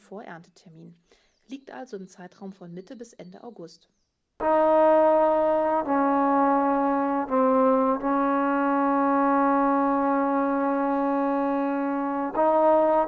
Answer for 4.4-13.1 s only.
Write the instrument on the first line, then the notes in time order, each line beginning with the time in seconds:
trombone
4.40 D#4
5.84 C#4
7.28 C4
7.99 C#4
12.36 D#4